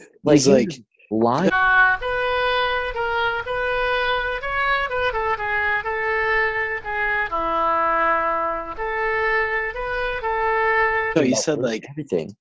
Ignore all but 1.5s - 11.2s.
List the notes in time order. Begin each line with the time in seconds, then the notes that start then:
1.50 F#4
2.01 B4
2.94 A#4
3.46 B4
4.41 C#5
4.89 B4
5.12 A4
5.37 G#4
5.84 A4
6.84 G#4
7.30 E4
8.77 A4
9.74 B4
10.21 A4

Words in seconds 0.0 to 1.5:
like He's like lying.